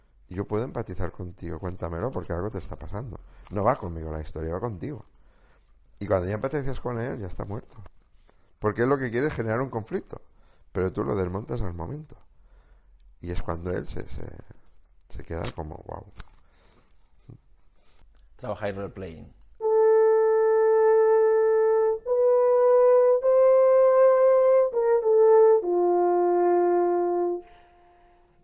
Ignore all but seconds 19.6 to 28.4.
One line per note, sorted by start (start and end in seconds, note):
19.60 22.00 A4
22.05 23.22 B4
23.22 24.72 C5
24.72 25.02 A#4
25.02 25.62 A4
25.62 27.42 F4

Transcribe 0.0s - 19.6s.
yo puedo empatizar contigo, cuéntamelo porque algo te está pasando. No va conmigo la historia, va contigo. Y cuando ya empatizas con él, ya está muerto. Porque él lo que quiere es generar un conflicto. Pero tú lo desmontas al momento. Y es cuando él se, se, se queda como, wow. Trabajáis role-playing.